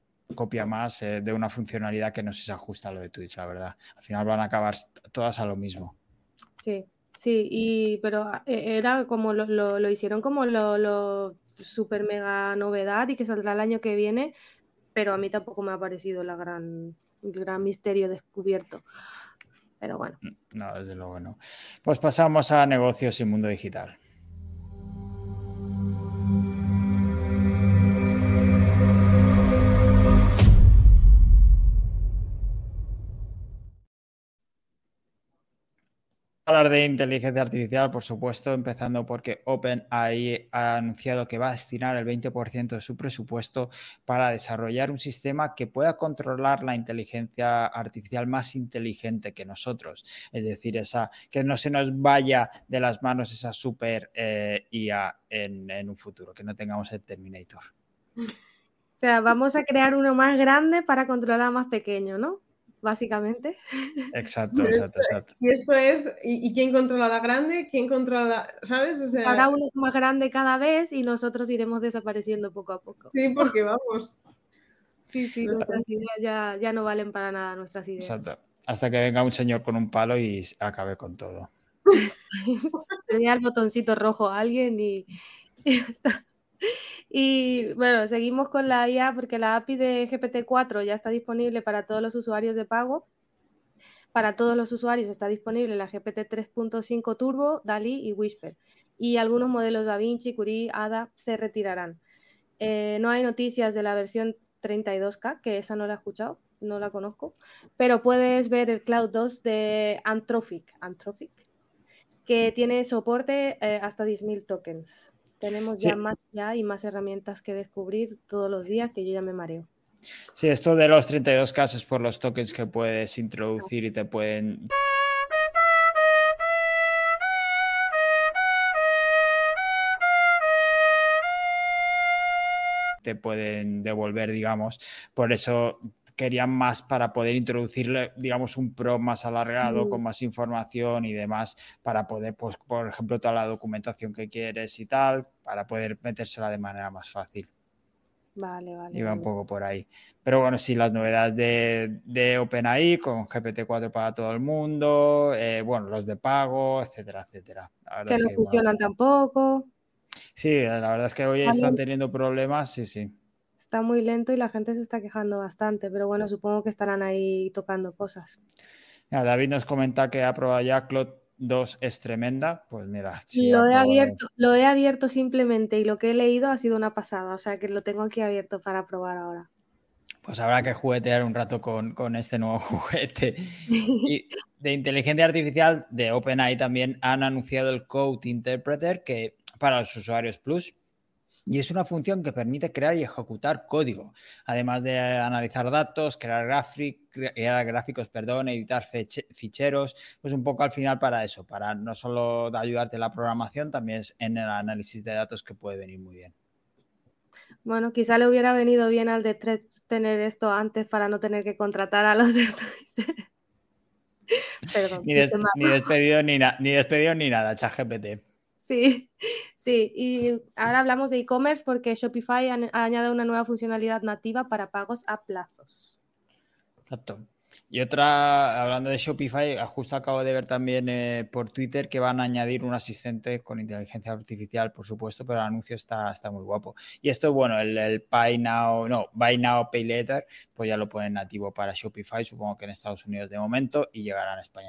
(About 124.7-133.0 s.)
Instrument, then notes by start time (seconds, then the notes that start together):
trumpet
124.70 C#5
125.30 D#5
125.54 E5
125.94 D#5
126.39 E5
127.20 F#5
127.91 D#5
128.34 F#5
128.74 D#5
129.55 F#5
130.00 F5
130.40 D#5
131.22 F5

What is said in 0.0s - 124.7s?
copia más eh, de una funcionalidad que no se ajusta a lo de Twitch, la verdad. Al final van a acabar todas a lo mismo. Sí, sí, y, pero eh, era como lo, lo, lo hicieron como lo, lo super mega novedad y que saldrá el año que viene, pero a mí tampoco me ha parecido la gran, el gran misterio descubierto. Pero bueno. Mm, no, desde luego no. Pues pasamos a negocios y mundo digital. Hablar de inteligencia artificial, por supuesto, empezando porque OpenAI ha anunciado que va a destinar el 20% de su presupuesto para desarrollar un sistema que pueda controlar la inteligencia artificial más inteligente que nosotros. Es decir, esa que no se nos vaya de las manos esa super eh, IA en, en un futuro, que no tengamos el Terminator. O sea, vamos a crear uno más grande para controlar a más pequeño, ¿no? Básicamente. Exacto, exacto, exacto. Y esto es, ¿y, quién controla la grande? ¿Quién controla, sabes? O sea, Hará uno más grande cada vez y nosotros iremos desapareciendo poco a poco. Sí, porque vamos. Sí, sí, nuestras ideas ya, ya no valen para nada, nuestras ideas. Exacto. Hasta que venga un señor con un palo y acabe con todo. Tenía el botoncito rojo a alguien y, y ya está. Y bueno, seguimos con la IA porque la API de GPT-4 ya está disponible para todos los usuarios de pago. Para todos los usuarios está disponible la GPT 3.5 Turbo, DALI y Whisper. Y algunos modelos DaVinci, Curie, ADA se retirarán. Eh, no hay noticias de la versión 32K, que esa no la he escuchado, no la conozco, pero puedes ver el Cloud 2 de Anthropic, Anthropic que tiene soporte eh, hasta 10.000 tokens. Tenemos ya más ya y más herramientas que descubrir todos los días que yo ya me mareo. Sí, esto de los 32 casos por los tokens que puedes introducir y te pueden,